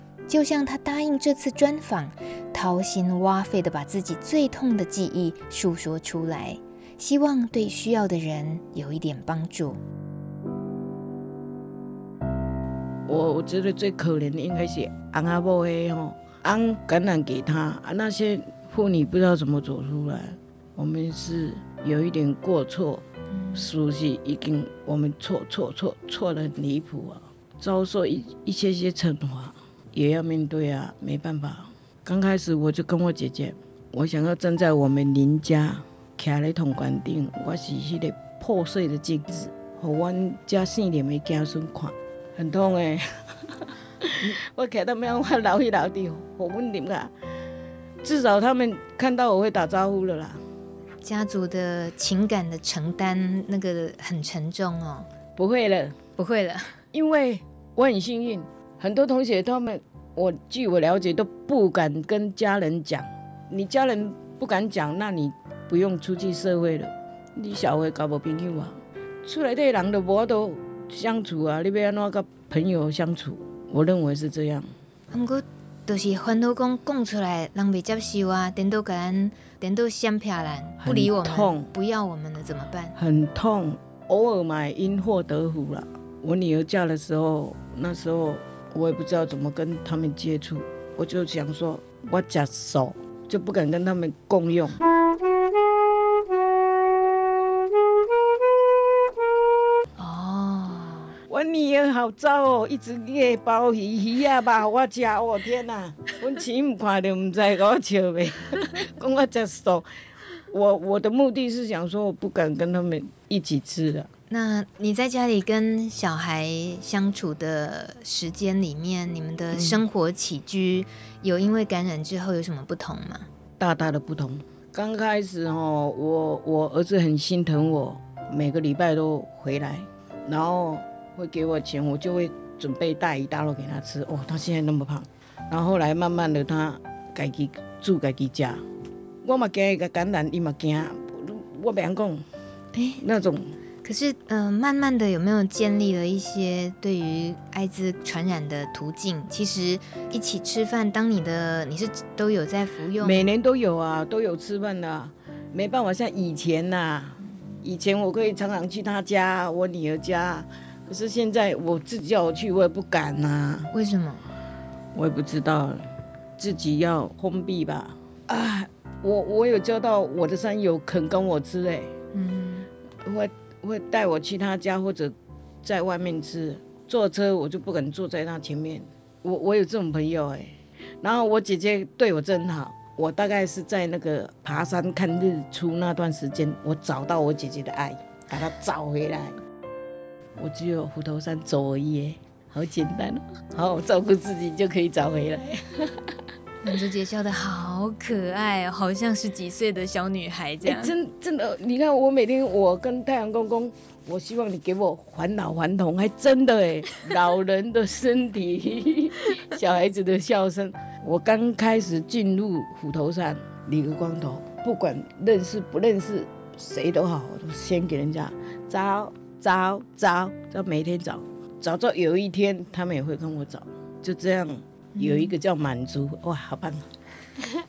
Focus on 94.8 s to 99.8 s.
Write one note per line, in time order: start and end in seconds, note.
94.80 95.16 E4
95.19 95.50 F#4
95.50 96.23 G#4
96.25 97.69 F#4
97.69 98.05 G#4
98.06 98.38 A#4
98.38 99.10 B4
99.16 99.84 A#4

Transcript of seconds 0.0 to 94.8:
就像他答应这次专访，掏心挖肺的把自己最痛的记忆诉说出来，希望对需要的人有一点帮助。我我觉得最可怜的应该是安阿伯的哦，安感染给他啊，那些妇女不知道怎么走出来。我们是有一点过错，熟悉已经我们错错错错的很离谱啊，遭受一一些些惩罚。也要面对啊，没办法。刚开始我就跟我姐姐，我想要站在我们邻家，徛在通关顶，我是迄个破碎的镜子，和阮家生的没子孙看，很痛诶。我徛到没我老一老的，好稳定啊。至少他们看到我会打招呼了啦。家族的情感的承担，那个很沉重哦。不会了，不会了，因为我很幸运。很多同学他们，我据我了解都不敢跟家人讲。你家人不敢讲，那你不用出去社会了。你小会搞无朋友啊？出来的人都无都相处啊，你要安怎跟朋友相处？我认为是这样。不过，都是烦恼讲讲出来，人未接受啊，颠倒个人，颠倒相片人，不理我们，痛不要我们了，怎么办？很痛，偶尔嘛，因祸得福了。我女儿嫁的时候，那时候我也不知道怎么跟他们接触，我就想说，我假手就不敢跟他们共用。